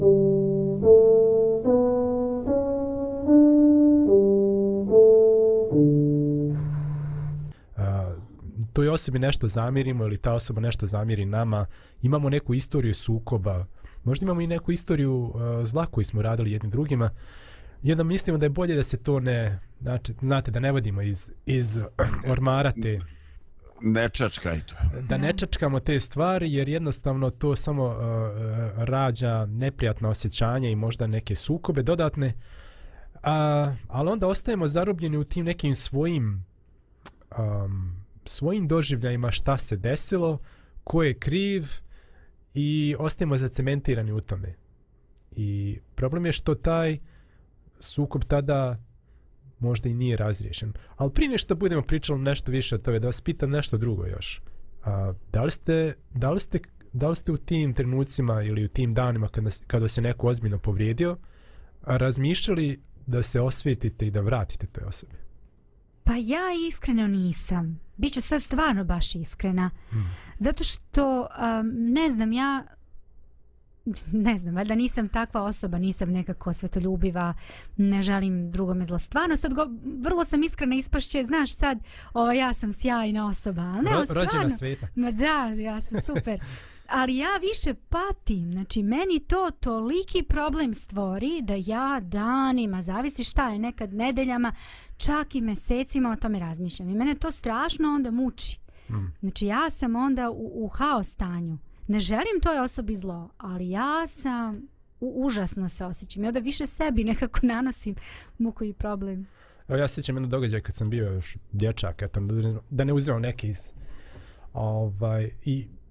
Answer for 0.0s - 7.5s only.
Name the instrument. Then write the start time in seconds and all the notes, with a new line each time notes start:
tuba
0.00 G3
0.82 A3
1.64 B3
2.46 C#4
3.25 D4
4.06 G3
4.89 A3
5.71 D3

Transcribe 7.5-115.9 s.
a, toj osobi nešto zamirimo ili ta osoba nešto zamiri nama, imamo neku istoriju sukoba, možda imamo i neku istoriju a, zla koju smo radili jednim drugima, Jedno mislimo da je bolje da se to ne, znači, znate, da ne vodimo iz, iz ormara te ne čačkaj to. Da ne čačkamo te stvari jer jednostavno to samo uh, uh rađa neprijatna osjećanja i možda neke sukobe dodatne. A, ali onda ostajemo zarobljeni u tim nekim svojim um, svojim doživljajima šta se desilo, ko je kriv i ostajemo zacementirani u tome. I problem je što taj sukob tada možda i nije razriješen. Ali prije nešto budemo pričali nešto više o tome, da vas pitam nešto drugo još. A, da, li ste, da, li ste, da li ste u tim trenucima ili u tim danima kada, kada se neko ozbiljno povrijedio, a razmišljali da se osvijetite i da vratite toj osobi? Pa ja iskreno nisam. Biću sad stvarno baš iskrena. Hmm. Zato što, um, ne znam, ja ne znam, valjda nisam takva osoba, nisam nekako svetoljubiva, ne želim drugome zlo. Stvarno, sad go, vrlo sam iskrena ispašće, znaš sad, ovo, ja sam sjajna osoba. Ali ne, Ro, rođena sveta. Ma da, ja sam super. Ali ja više patim, znači meni to toliki problem stvori da ja danima, zavisi šta je, nekad nedeljama, čak i mesecima o tome razmišljam. I mene to strašno onda muči. Mm. Znači ja sam onda u, u haos stanju ne želim toj osobi zlo, ali ja sam u, užasno se osjećam. I onda više sebi nekako nanosim muku i problem. Evo ja sjećam jedno događaj kad sam bio još dječak, eto, da ne uzeo neki iz... Ovaj, I